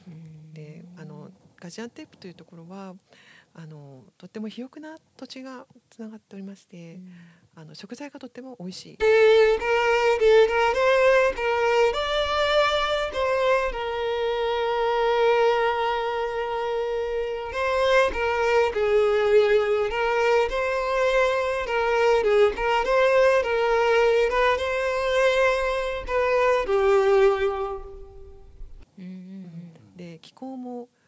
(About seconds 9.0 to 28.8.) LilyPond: \new Staff \with { instrumentName = "violin" } { \time 4/4 \tempo 4 = 102 a'4 ais'4 a'8 ais'8 c''4 | ais'4 d''2 c''4 | ais'1~ | ais'2~ ais'8 c''4 ais'8~ |
ais'8 gis'2 ais'4 c''8~ | c''4. ais'4 gis'8 ais'8 c''8~ | c''8 ais'4. b'8 c''4.~ | c''4 b'4 g'2 | }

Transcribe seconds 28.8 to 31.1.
い、で気候も